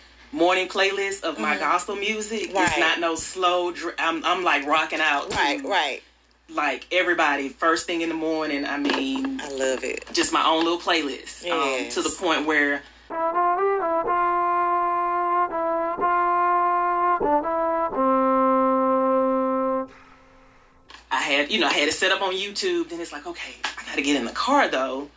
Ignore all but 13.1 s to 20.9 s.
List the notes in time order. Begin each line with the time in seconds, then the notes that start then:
13.10 E4
13.34 F4
13.57 G4
13.81 E4
14.06 F4
15.50 E4
16.00 F4
17.23 D4
17.42 E4
17.94 C4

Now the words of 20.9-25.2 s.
I had, you know, I had it set up on YouTube. Then it's like, okay, I got to get in the car though.